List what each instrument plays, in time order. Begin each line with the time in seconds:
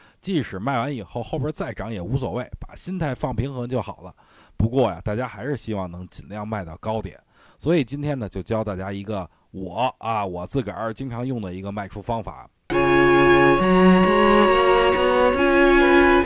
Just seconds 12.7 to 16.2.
12.70 cello C#3, viola F4, violin C#5 G#5
13.59 cello F#3, viola F#4, violin A#5
14.05 cello G#3
14.48 cello A#3
14.95 cello B3
15.33 cello C#4, viola F4, violin G#5
15.80 violin B4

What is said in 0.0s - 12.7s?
即使卖完以后后边再涨也无所谓，把心态放平衡就好了。不过呀，大家还是希望能尽量卖到高点，所以今天呢就教大家一个我啊我自个儿经常用的一个卖出方法，